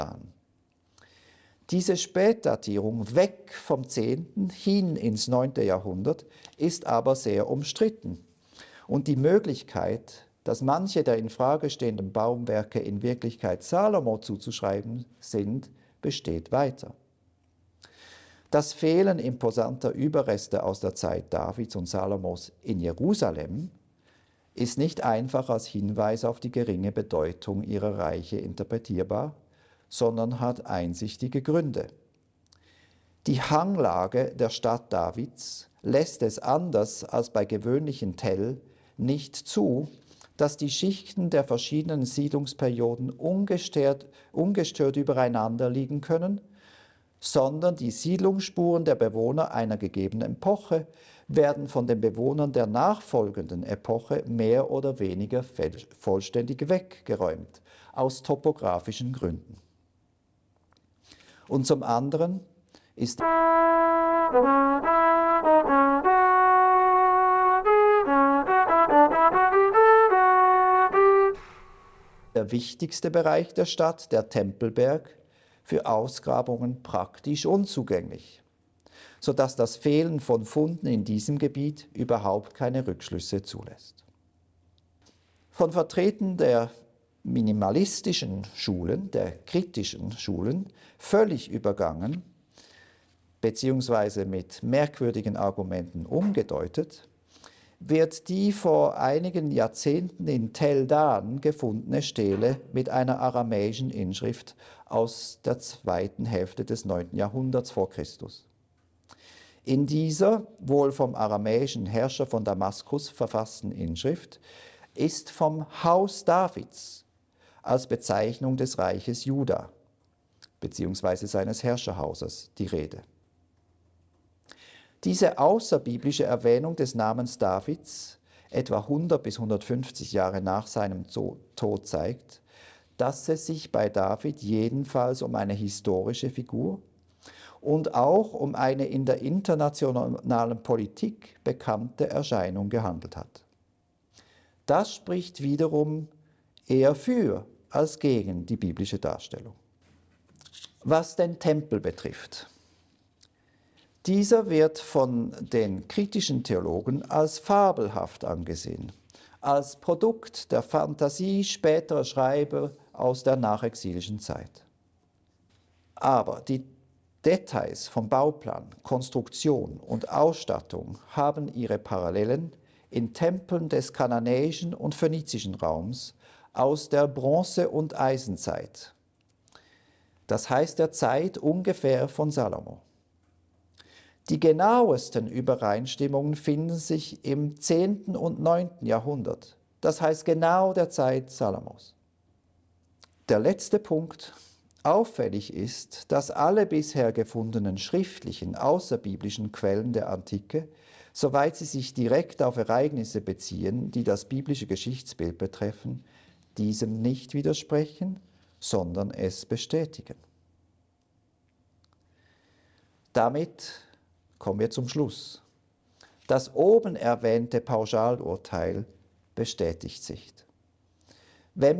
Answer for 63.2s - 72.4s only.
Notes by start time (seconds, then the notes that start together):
63.20 E4
64.32 B3
64.42 C#4
64.83 E4
65.44 D#4
65.67 C#4
66.04 F#4
67.64 G#4
68.05 C#4
68.46 F#4
68.68 E4
68.90 D4
69.12 E4
69.32 F#4
69.52 G4
69.73 A4
70.10 F#4
70.93 G4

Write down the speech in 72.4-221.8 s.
der wichtigste Bereich der Stadt, der Tempelberg, für Ausgrabungen praktisch unzugänglich, sodass das Fehlen von Funden in diesem Gebiet überhaupt keine Rückschlüsse zulässt. Von Vertretern der minimalistischen Schulen, der kritischen Schulen, völlig übergangen beziehungsweise mit merkwürdigen Argumenten umgedeutet, wird die vor einigen Jahrzehnten in Tel Dan gefundene Stele mit einer aramäischen Inschrift aus der zweiten Hälfte des 9. Jahrhunderts vor Christus. In dieser, wohl vom aramäischen Herrscher von Damaskus verfassten Inschrift, ist vom Haus Davids als Bezeichnung des Reiches Juda bzw. seines Herrscherhauses die Rede. Diese außerbiblische Erwähnung des Namens Davids etwa 100 bis 150 Jahre nach seinem Tod zeigt, dass es sich bei David jedenfalls um eine historische Figur und auch um eine in der internationalen Politik bekannte Erscheinung gehandelt hat. Das spricht wiederum eher für als gegen die biblische Darstellung. Was den Tempel betrifft. Dieser wird von den kritischen Theologen als fabelhaft angesehen, als Produkt der Fantasie späterer Schreiber aus der nachexilischen Zeit. Aber die Details vom Bauplan, Konstruktion und Ausstattung haben ihre Parallelen in Tempeln des kananäischen und phönizischen Raums aus der Bronze- und Eisenzeit. Das heißt der Zeit ungefähr von Salomo. Die genauesten Übereinstimmungen finden sich im 10. und 9. Jahrhundert, das heißt genau der Zeit Salomos. Der letzte Punkt. Auffällig ist, dass alle bisher gefundenen schriftlichen außerbiblischen Quellen der Antike, soweit sie sich direkt auf Ereignisse beziehen, die das biblische Geschichtsbild betreffen, diesem nicht widersprechen, sondern es bestätigen. Damit kommen wir zum Schluss. Das oben erwähnte Pauschalurteil bestätigt sich. Wenn